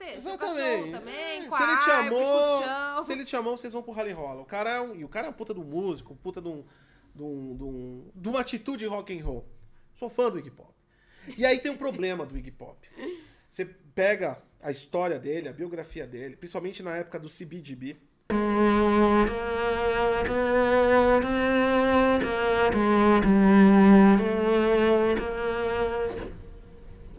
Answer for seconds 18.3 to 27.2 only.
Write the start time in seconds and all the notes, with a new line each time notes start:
18.30 G#3
19.27 A#3
20.27 B3
21.22 C4
22.23 A#3
22.73 G#3
23.24 G3
24.18 A3
25.18 A#3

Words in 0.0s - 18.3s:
Exatamente. também, É, com se a ele te árvore, com o amou, chão. se ele te amou, vocês vão pro rally rola. O cara é um, e o cara é um puta do músico, um puta de um, de um, de um- de uma atitude rock and roll. Sou fã do Iggy Pop. E aí tem um problema do Iggy Pop. Você pega a história dele, a biografia dele, principalmente na época do CBGB,